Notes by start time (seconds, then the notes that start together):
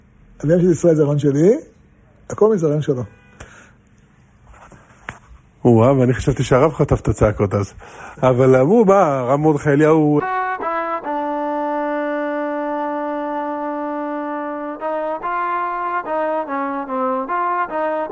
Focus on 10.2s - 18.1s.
10.20 F#4
10.61 E4
11.04 D4
14.79 D#4
15.22 F4
16.05 D#4
16.46 C#4
16.87 C4
17.27 F4
17.69 D#4